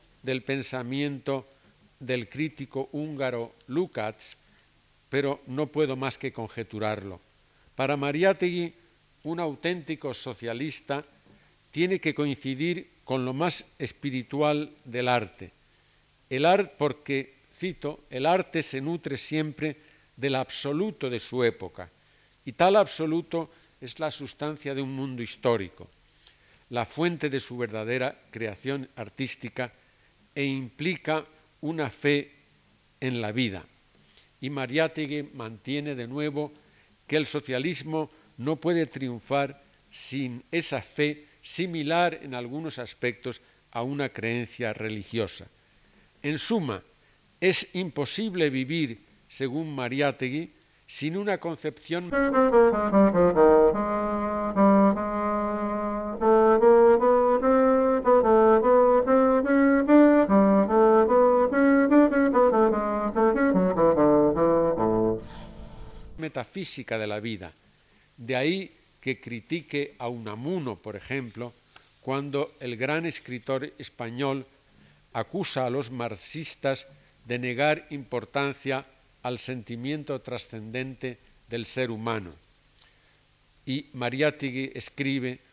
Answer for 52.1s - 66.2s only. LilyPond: \new Staff \with { instrumentName = "bassoon" } { \time 4/4 \tempo 4 = 147 cis'8 c'8 ais8 gis8 g8 f8 dis4 | gis2 g4 gis4~ | gis2 a4 ais4 | b4 c'4. b8 a4 |
b4 c'4 cis'4 d'4 | g4 a4 b4 cis'4 | d'8 cis'8 b8 a8 gis4 a8 cis'8 | fis8 e8 d4 e4 a,4 | }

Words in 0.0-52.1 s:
del pensamiento del crítico húngaro Lukács, pero no puedo más que conjeturarlo. Para Mariátegui, un auténtico socialista tiene que coincidir con lo más espiritual del arte. El arte, porque, cito, el arte se nutre siempre del absoluto de su época, y tal absoluto es la sustancia de un mundo histórico la fuente de su verdadera creación artística e implica una fe en la vida. Y Mariátegui mantiene de nuevo que el socialismo no puede triunfar sin esa fe similar en algunos aspectos a una creencia religiosa. En suma, es imposible vivir, según Mariátegui, sin una concepción